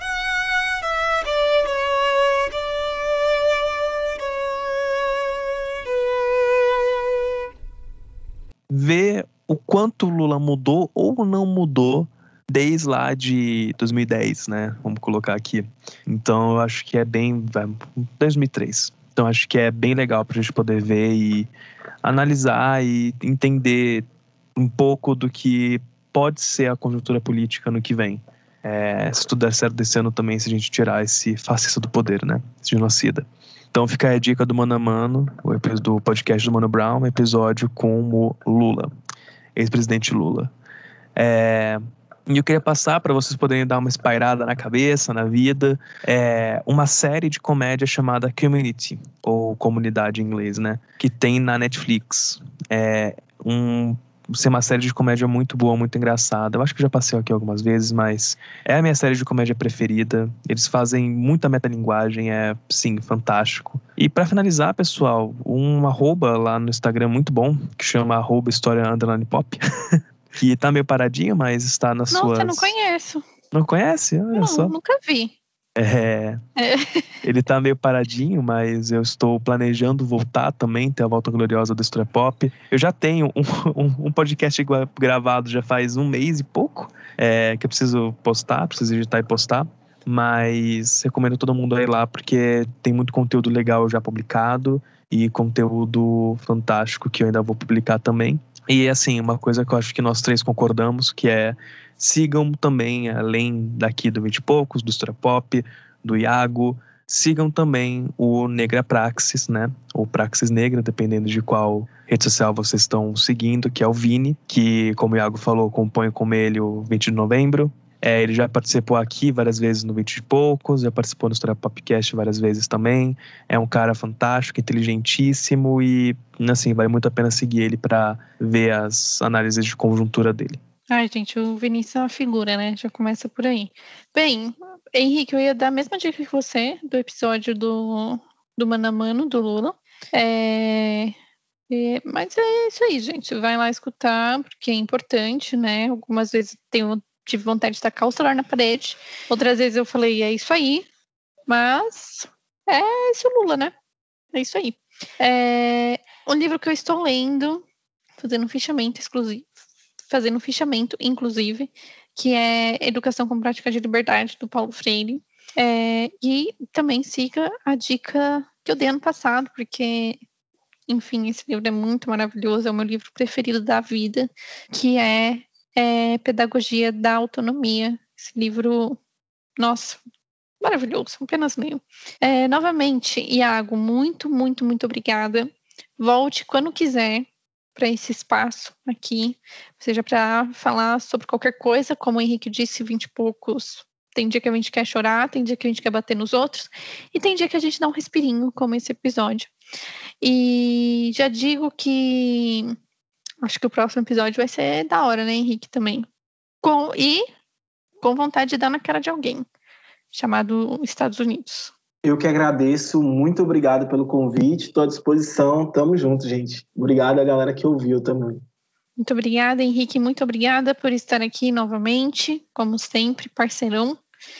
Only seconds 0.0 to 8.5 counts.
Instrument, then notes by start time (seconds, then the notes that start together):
violin
0.00 F#5
0.82 E5
1.25 D5
1.66 C#5
2.51 D5
4.19 C#5
5.85 B4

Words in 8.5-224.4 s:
ver o quanto o Lula mudou ou não mudou desde lá de 2010, né? Vamos colocar aqui. Então eu acho que é bem 2003. Então acho que é bem legal para a gente poder ver e analisar e entender um pouco do que pode ser a conjuntura política no que vem. É, se tudo der certo desse ano também, se a gente tirar esse fascista do poder, né? Esse genocida. Então fica a dica do Mano a Mano, do podcast do Mano Brown, episódio com o Lula, ex-presidente Lula. É, e eu queria passar para vocês poderem dar uma espairada na cabeça, na vida, é, uma série de comédia chamada Community, ou Comunidade em inglês, né? Que tem na Netflix. É um ser uma série de comédia muito boa, muito engraçada. Eu acho que já passei aqui algumas vezes, mas é a minha série de comédia preferida. Eles fazem muita metalinguagem, é, sim, fantástico. E para finalizar, pessoal, um arroba lá no Instagram muito bom, que chama arroba história underline pop. que tá meio paradinho, mas está nas Nossa, suas... Nossa, não conheço. Não conhece? Olha não, só. nunca vi. É, é. Ele tá meio paradinho, mas eu estou planejando voltar também, ter a volta gloriosa do História Pop. Eu já tenho um, um, um, podcast gravado já faz um mês e pouco, é, que eu preciso postar, preciso editar e postar. Mas recomendo todo mundo ir lá, porque tem muito conteúdo legal já publicado e conteúdo fantástico que eu ainda vou publicar também. E assim, uma coisa que eu acho que nós três concordamos, que é sigam também, além daqui do 20 e poucos, do História Pop, do Iago, sigam também o Negra Praxis, né? Ou Praxis Negra, dependendo de qual rede social vocês estão seguindo, que é o Vini, que, como o Iago falou, compõe com ele o 20 de novembro. É, ele já participou aqui várias vezes no 20 e poucos, já participou no História Popcast várias vezes também. É um cara fantástico, inteligentíssimo e, assim, vale muito a pena seguir ele para ver as análises de conjuntura dele. Ai, gente, o Vinícius é uma figura, né? Já começa por aí. Bem, Henrique, eu ia dar a mesma dica que você do episódio do, do Mano a Mano, do Lula. É, é, mas é isso aí, gente. Vai lá escutar, porque é importante, né? Algumas vezes tenho tive vontade de tacar o celular na parede. Outras vezes eu falei, é isso aí. Mas é esse o Lula, né? É isso aí. É, um livro que eu estou lendo, fazendo um fichamento exclusivo, fazendo um fichamento, inclusive, que é Educação com Prática de Liberdade, do Paulo Freire. É, e também siga a dica que eu dei ano passado, porque, enfim, esse livro é muito maravilhoso, é o meu livro preferido da vida, que é é Pedagogia da Autonomia. Esse livro, nossa, maravilhoso, apenas leio. É, novamente, Iago, muito, muito, muito obrigada. Volte quando quiser. Para esse espaço aqui, seja para falar sobre qualquer coisa, como o Henrique disse, vinte e poucos. Tem dia que a gente quer chorar, tem dia que a gente quer bater nos outros, e tem dia que a gente dá um respirinho, como esse episódio. E já digo que acho que o próximo episódio vai ser da hora, né, Henrique, também. Com, e com vontade de dar na cara de alguém, chamado Estados Unidos. Eu que agradeço, muito obrigado pelo convite, estou à disposição, tamo junto, gente. Obrigado a galera que ouviu também. Muito obrigada, Henrique, muito obrigada por estar aqui novamente, como sempre, parceirão,